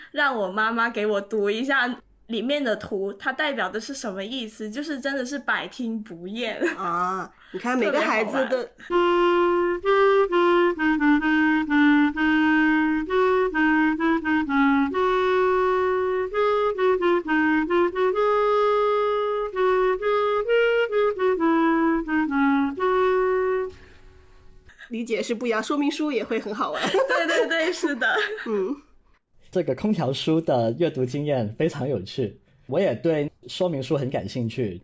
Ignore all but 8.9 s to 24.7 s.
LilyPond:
\new Staff \with { instrumentName = "clarinet" } { \time 4/4 \tempo 4 = 130 f'2 g'4 f'4 | dis'8 d'8 dis'4 d'4 dis'4~ | dis'4 fis'4 dis'4 e'8 dis'8 | cis'4 fis'2. |
gis'4 fis'8 f'8 dis'4 f'8 fis'8 | gis'2. fis'4 | gis'4 ais'4 gis'8 fis'8 e'4~ | e'8 dis'8 cis'4 fis'2 | }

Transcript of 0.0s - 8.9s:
让我妈妈给我读一下。里面的图它代表的是什么意思？就是真的是百听不厌啊！你看每个孩子的